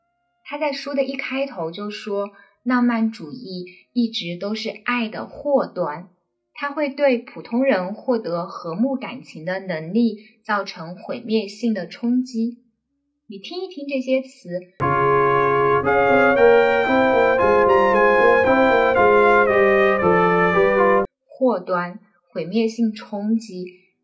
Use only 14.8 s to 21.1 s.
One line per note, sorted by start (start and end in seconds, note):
14.80 15.82 C#3
14.80 15.83 F4
14.80 15.84 G#4
14.80 15.85 C#5
15.82 16.08 C#4
15.82 16.35 G#4
15.82 16.88 C#5
15.82 16.36 F5
16.09 16.35 C4
16.35 16.87 A#3
16.35 16.85 A#4
16.35 17.38 G5
16.85 17.12 C4
16.85 17.37 E4
16.85 20.53 C5
17.12 17.38 A#3
17.37 17.66 G#3
17.37 18.42 F4
17.37 17.64 G#5
17.66 17.91 G3
17.66 17.94 A#5
17.91 18.17 G#3
17.91 18.45 G#5
18.19 18.45 A#3
18.45 18.70 C4
18.45 18.96 E4
18.45 18.95 G5
18.70 18.96 A#3
18.95 19.48 G#3
18.95 19.48 F4
18.95 19.46 F5
19.46 20.01 G3
19.46 20.01 G4
19.46 19.98 D#5
19.98 20.54 F3
19.98 20.53 A4
19.98 21.02 D5
20.53 21.05 G3
20.53 20.77 G4
20.53 21.05 B4
20.77 21.03 F4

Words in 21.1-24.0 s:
祸端、毁灭性冲击。